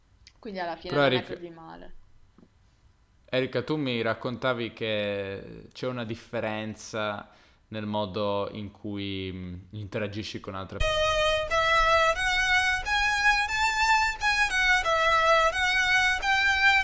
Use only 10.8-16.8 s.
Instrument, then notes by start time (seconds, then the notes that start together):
violin
10.80 D#5
11.50 E5
12.15 F#5
12.85 G#5
13.48 A5
14.20 G#5
14.50 F#5
14.84 E5
15.52 F#5
16.22 G5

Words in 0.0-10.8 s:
Quindi alla fine Però non è Eric, così male. Erika, tu mi raccontavi che c'è una differenza nel modo in cui mh, interagisci con altre